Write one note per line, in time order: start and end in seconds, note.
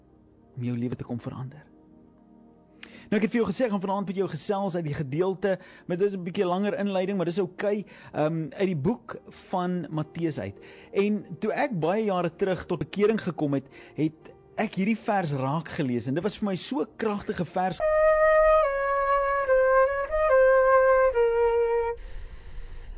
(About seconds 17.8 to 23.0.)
17.80 18.63 D#5
18.63 19.46 C#5
19.47 19.86 C5
19.86 20.07 C#5
20.09 20.29 D#5
20.29 21.12 C5
21.13 21.96 A#4